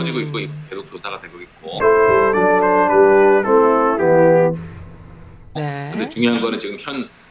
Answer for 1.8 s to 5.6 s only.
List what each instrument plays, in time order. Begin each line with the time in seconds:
1.80 tuba A3, trombone E4, horn A4, trumpet C5
2.08 tuba G3
2.32 tuba F#3, trombone D4, trumpet D5
2.62 trumpet C5
2.88 tuba G3, horn G4, trumpet B4
3.43 tuba A3, trombone C4, horn E4, trumpet A4
3.98 tuba E3, trombone B3, trumpet G4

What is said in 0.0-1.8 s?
터지고 있고 계속 조사가 되고 있고.